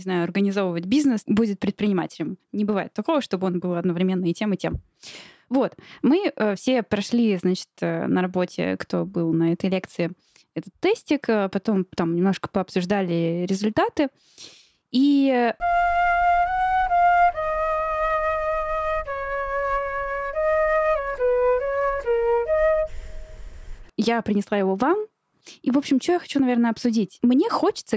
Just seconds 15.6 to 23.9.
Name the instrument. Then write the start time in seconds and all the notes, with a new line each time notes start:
flute
15.60 F5
16.45 F#5
16.88 F5
17.33 D#5
19.05 C#5
20.33 D#5
20.95 C#5
21.18 B4
21.59 C#5
22.04 A#4
22.46 D#5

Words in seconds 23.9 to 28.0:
я принесла его вам. И, в общем, что я хочу, наверное, обсудить? Мне хочется,